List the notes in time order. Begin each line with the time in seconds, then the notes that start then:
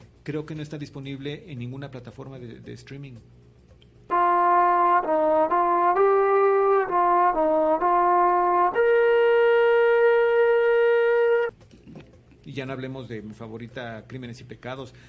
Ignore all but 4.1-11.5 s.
4.10 F4
5.03 D#4
5.49 F4
5.95 G4
6.88 F4
7.33 D#4
7.80 F4
8.74 A#4